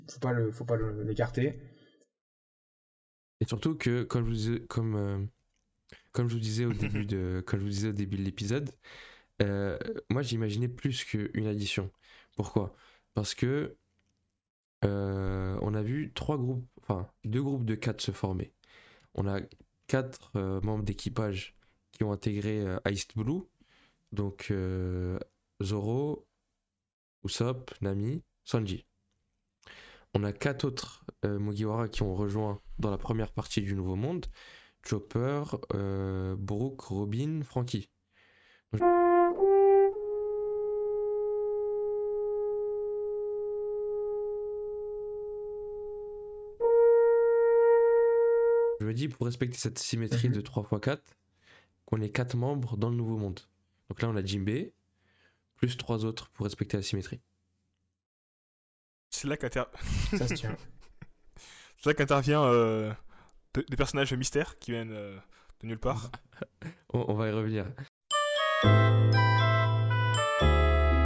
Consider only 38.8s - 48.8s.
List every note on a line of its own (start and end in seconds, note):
38.80 39.35 F4
39.38 39.92 G4
39.92 46.58 G#4
46.60 48.80 A#4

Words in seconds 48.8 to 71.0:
je me dis, pour respecter cette symétrie Mhm. de 3x4, qu'on ait quatre membres dans le Nouveau Monde. Donc là, on a Jinbei, plus trois autres pour respecter la symétrie. C'est là qu'inter- Ça se tient. c'est là qu'intervient euh, de- des personnages mystères qui viennent euh, de nulle part. On, on va y revenir.